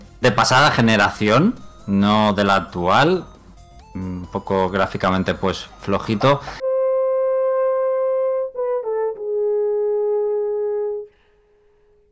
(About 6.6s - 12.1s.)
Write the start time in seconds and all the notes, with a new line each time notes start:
6.60 C5
8.54 B4
8.83 A4
9.16 G#4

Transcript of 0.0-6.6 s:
de pasada generación no de la actual un poco gráficamente pues flojito.